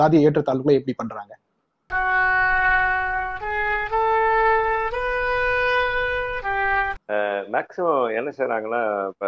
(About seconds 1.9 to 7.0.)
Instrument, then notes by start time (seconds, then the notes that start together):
oboe
1.90 F#4
3.40 G#4
3.90 A4
4.91 B4
6.43 G4